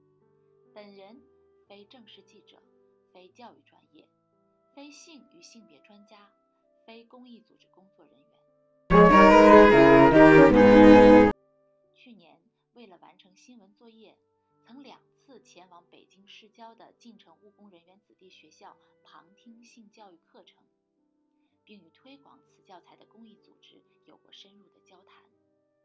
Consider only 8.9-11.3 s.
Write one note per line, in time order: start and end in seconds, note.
8.90 9.09 F3
8.90 9.09 G#3
8.90 9.07 G#4
8.90 9.30 C#5
9.09 9.31 G3
9.09 9.70 D#4
9.09 9.51 A#4
9.30 9.71 G#3
9.30 9.70 B4
9.51 10.12 G#4
9.70 10.12 C#3
9.70 10.11 E4
9.70 10.51 A#4
10.11 10.50 D#3
10.11 10.31 D#4
10.11 10.54 G4
10.35 10.48 C#4
10.48 11.31 G#2
10.48 11.29 B3
10.54 11.31 D#4
10.54 11.31 G#4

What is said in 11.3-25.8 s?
去年为了完成新闻作业，曾两次前往北京市郊的进城务工人员子弟学校旁听性教育课程，并与推广此教材的公益组织有过深入的交谈。